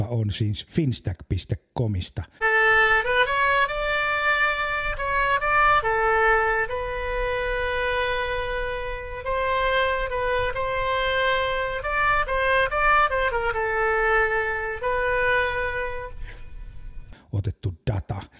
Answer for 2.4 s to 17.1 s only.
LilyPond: \new Staff \with { instrumentName = "oboe" } { \time 4/4 \tempo 4 = 140 a'4. b'8 cis''4 d''4~ | d''2 cis''4 d''4 | a'2 b'2~ | b'1 |
c''2 b'4 c''4~ | c''2 d''4 c''4 | d''4 c''8 ais'8 a'2~ | a'4 b'2. | }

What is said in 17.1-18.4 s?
otettu data.